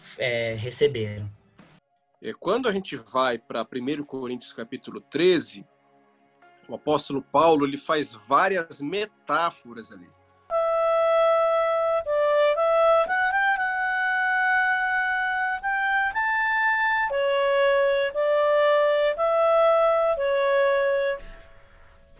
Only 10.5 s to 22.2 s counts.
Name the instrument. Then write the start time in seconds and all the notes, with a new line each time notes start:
clarinet
10.50 E5
12.05 D5
12.55 E5
13.07 F#5
13.31 G5
13.56 F#5
15.61 G5
16.13 A5
17.10 C#5
18.14 D5
19.16 E5
20.17 C#5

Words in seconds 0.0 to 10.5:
é, receberam. Quando a gente vai para 1 Coríntios capítulo 13, o apóstolo Paulo ele faz várias metáforas ali.